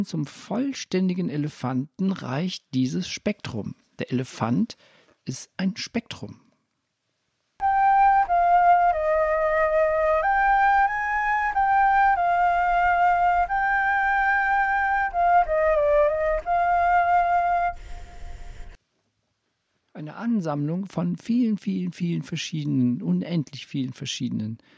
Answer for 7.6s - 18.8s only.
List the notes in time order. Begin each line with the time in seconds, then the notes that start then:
7.60 G5
8.27 F5
8.93 D#5
10.22 G5
10.87 G#5
11.54 G5
12.16 F5
13.48 G5
15.12 F5
15.46 D#5
15.76 D5
16.08 D#5
16.45 F5